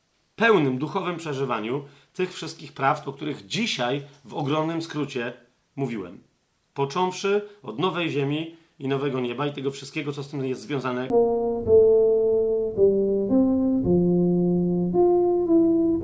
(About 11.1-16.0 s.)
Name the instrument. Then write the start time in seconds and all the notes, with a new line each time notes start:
tuba
11.10 A#3
11.66 A3
12.76 G3
13.29 C4
13.84 F3
14.93 F4
15.46 E4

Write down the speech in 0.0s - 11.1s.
pełnym duchowym przeżywaniu tych wszystkich prawd, o których dzisiaj w ogromnym skrócie mówiłem. Począwszy od nowej ziemi i nowego nieba i tego wszystkiego, co z tym jest związane,